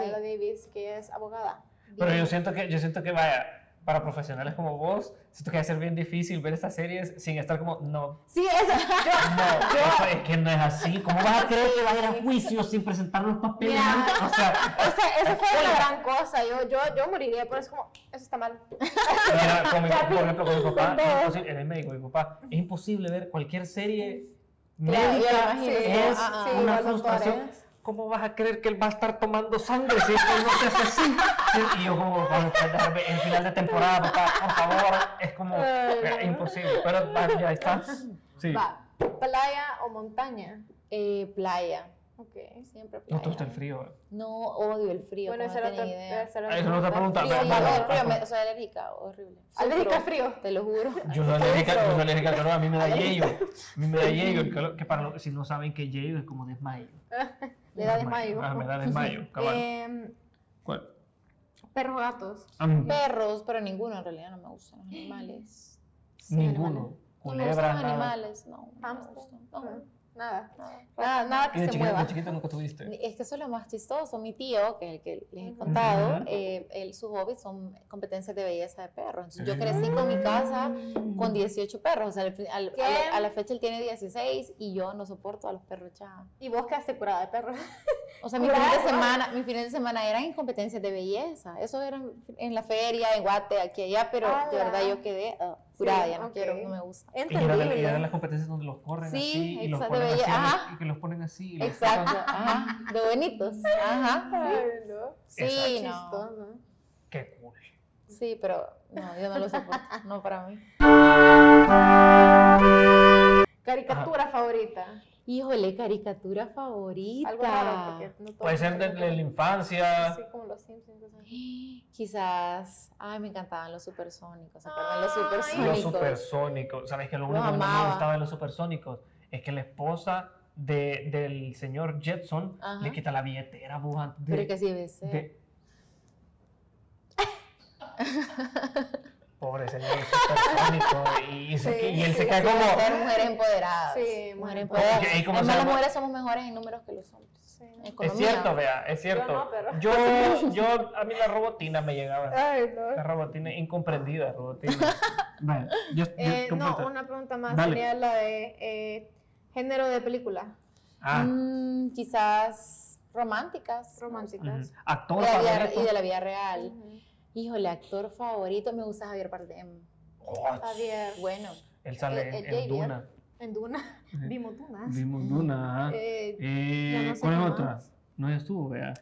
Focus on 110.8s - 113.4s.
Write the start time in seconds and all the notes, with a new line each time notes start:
110.80 D3 D4 F#4 A4
111.65 G3 B3 D4 G4
112.58 G4 B4 D5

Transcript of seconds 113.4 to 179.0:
¿Caricatura favorita? Híjole, caricatura favorita. Algo raro, porque no Puede ser de, la infancia. Así como los Simpsons. Quizás. Ay, me encantaban los supersónicos. ¿Se acuerdan los supersónicos? Los supersónicos. ¿Sabes que lo único que no me gustaba de los supersónicos es que la esposa de, del señor Jetson le quita la billetera, bujante. Pero que sí, ves. Pobre señor supersónico. Y, sí, y él se cae como. Ser mujer empoderada. Sí, mujer empoderada. Además, las mujeres somos mejores en números que los hombres. Sí. Es cierto, vea, es cierto. Yo, no, pero... yo, yo, a mí la robotina me llegaba. Ay, no. La robotina incomprendida, robotina. vale, yo, eh, no, una pregunta más sería la de eh, género de película. Ah. Mm, quizás románticas. Románticas. Actor y de la vida real. Híjole, actor favorito, me gusta Javier Bardem. Oh, Javier. Bueno. Él sale en, Duna. En Duna. Vimos Dunas. Vimos Duna, eh, eh, ¿Cuál es otra? No, ya estuvo, vea.